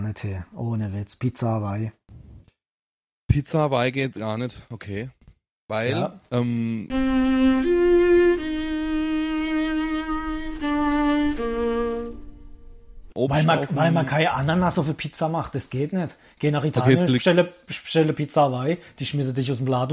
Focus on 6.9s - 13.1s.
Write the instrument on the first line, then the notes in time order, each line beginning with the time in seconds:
viola
6.90 C4
7.64 F4
8.37 D#4
10.61 D4
11.37 A#3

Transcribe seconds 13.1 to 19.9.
Obst Weil man, weil man keine Ananas auf eine Pizza macht, das geht nicht. Geh nach Italien, liegt- bestelle, bestelle Pizza Hawaii, die schmissen dich aus dem Laden